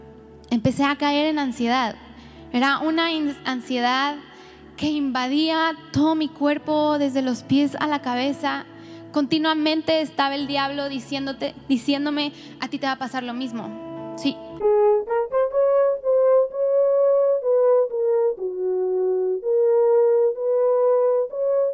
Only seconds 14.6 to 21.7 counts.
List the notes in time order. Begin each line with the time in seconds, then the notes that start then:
14.60 G#4
15.06 A#4
15.30 C5
15.51 C#5
16.03 C5
16.50 C#5
17.42 B4
17.90 A#4
18.37 F#4
19.42 A#4
20.35 B4
21.29 C#5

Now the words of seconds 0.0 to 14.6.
Empecé a caer en ansiedad. Era una ansiedad que invadía todo mi cuerpo desde los pies a la cabeza. Continuamente estaba el diablo diciéndome, a ti te va a pasar lo mismo. Sí,